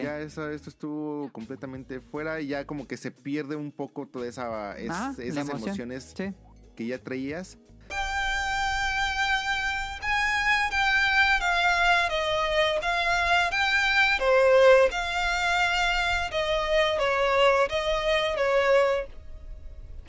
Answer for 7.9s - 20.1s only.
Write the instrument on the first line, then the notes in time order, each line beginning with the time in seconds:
violin
7.90 G5
10.02 G#5
10.70 G5
11.40 F5
12.09 D#5
12.82 F5
13.51 G5
14.19 C5
14.91 F5
16.31 D#5
16.99 C#5
17.69 D#5
18.36 C#5